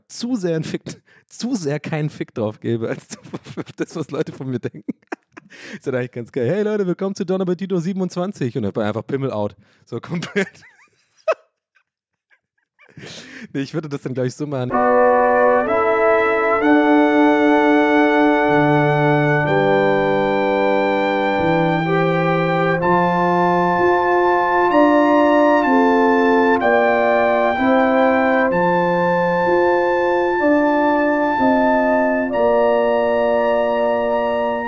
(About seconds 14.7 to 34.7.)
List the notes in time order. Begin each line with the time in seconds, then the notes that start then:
14.70 B3 F#4 B4 D5
15.63 C#4 E4 A4 E5
16.59 D4 F#5
18.48 D3
19.46 G3 B4 G5
21.38 E3
21.84 G4 C5
22.79 F3 F4 A5
23.78 F4
24.70 D4 D5 A#5
25.63 C4 A4 A5
26.60 A#3 D5 G5
27.56 C4 E4 C5
28.50 F3 F4 A5
29.46 F4
30.39 D4 D5
31.38 C4 D#5
32.29 A#3 D5 A#5